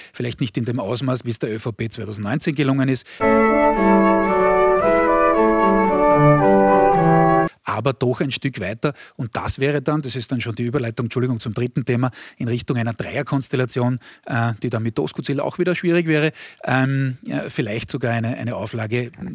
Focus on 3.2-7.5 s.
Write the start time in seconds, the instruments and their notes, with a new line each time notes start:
3.20 double bass A3, horn C#4, flute A4 E5
3.49 horn D4
3.74 double bass G3, horn E4, flute C#5
4.26 double bass F#3, horn F#4, flute D5
4.80 double bass G#3, horn E4, flute B4 E5
5.07 flute D5
5.33 double bass A3, flute A4 C#5
5.60 double bass G3
5.85 double bass F#3, horn D4, flute D5
6.14 double bass D3
6.38 double bass G3, flute G4 B4
6.70 double bass F#3
6.94 double bass E3, horn E4, flute C#5